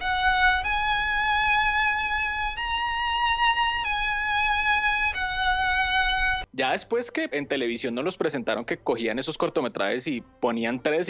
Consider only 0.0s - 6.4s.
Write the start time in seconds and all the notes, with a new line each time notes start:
0.00 F#5
0.63 G#5
2.56 A#5
3.84 G#5
5.14 F#5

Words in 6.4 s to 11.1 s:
Ya después que en televisión nos los presentaron que cogían esos cortometrajes y ponían tres